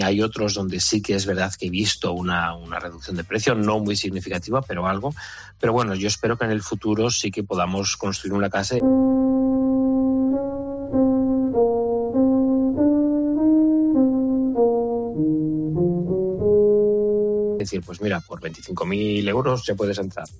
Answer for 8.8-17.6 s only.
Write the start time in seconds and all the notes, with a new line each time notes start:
8.80 C4
10.31 C#4
10.92 C4
11.53 A#3
12.13 C4
12.76 D4
13.36 D#4
13.94 C4
14.54 A#3
15.14 D#3
15.76 F3
16.08 F#3
16.38 G#3